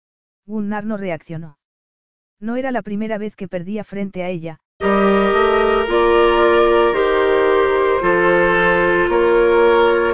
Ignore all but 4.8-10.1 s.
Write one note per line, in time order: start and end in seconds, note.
4.80 5.32 G3
4.80 5.87 G4
4.80 8.02 A#4
4.80 5.84 D#5
5.32 5.86 A3
5.87 6.91 A#3
5.87 6.93 F4
5.87 6.93 D5
6.91 7.99 D#3
6.91 8.00 G4
6.91 9.07 C5
8.00 9.08 F3
8.00 10.14 F4
8.00 9.09 A4
9.08 10.14 A#3
9.08 10.14 A#4
9.08 10.14 C#5